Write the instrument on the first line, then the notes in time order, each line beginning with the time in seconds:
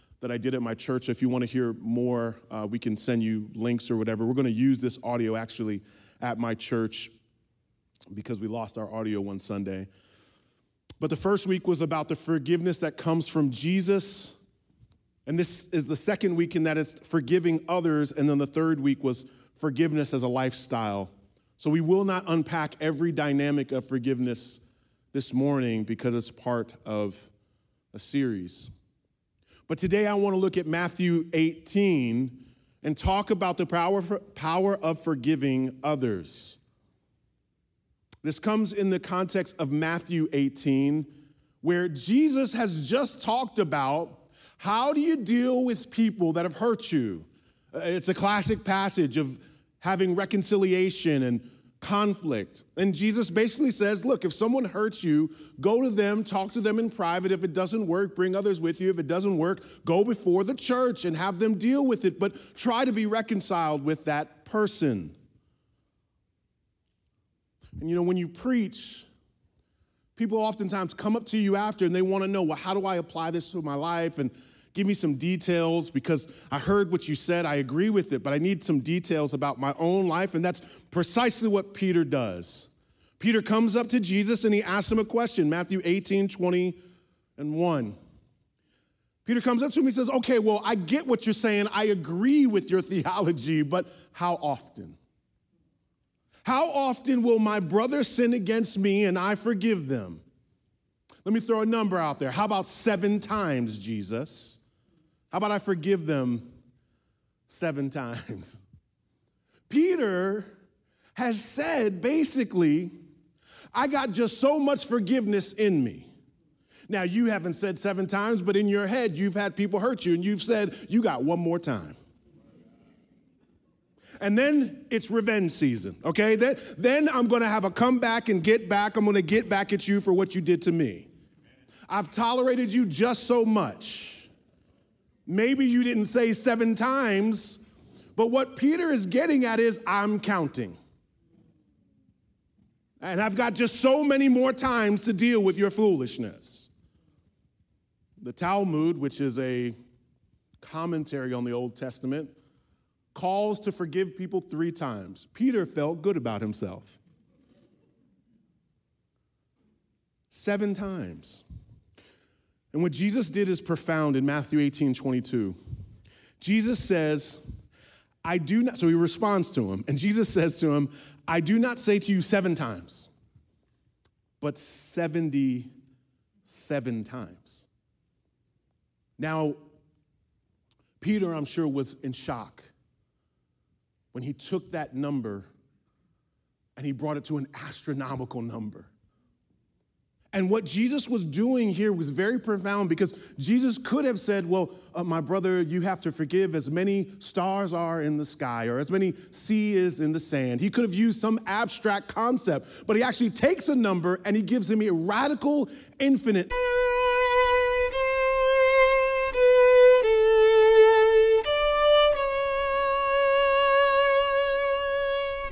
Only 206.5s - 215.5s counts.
violin
206.50 B4
207.91 C5
209.33 B4
210.02 A4
211.44 D5
212.15 C#5